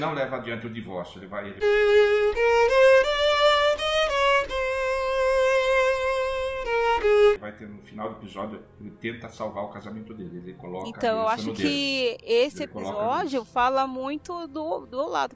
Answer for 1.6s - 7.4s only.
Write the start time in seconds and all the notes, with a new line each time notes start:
1.60 G#4
2.35 A#4
2.68 C5
3.03 D5
3.78 D#5
4.08 C#5
4.49 C5
6.64 A#4
7.02 G#4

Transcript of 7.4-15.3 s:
vai ter no final do episódio, ele tenta salvar o casamento dele. Ele coloca. Então eu acho que esse episódio fala muito do, do lado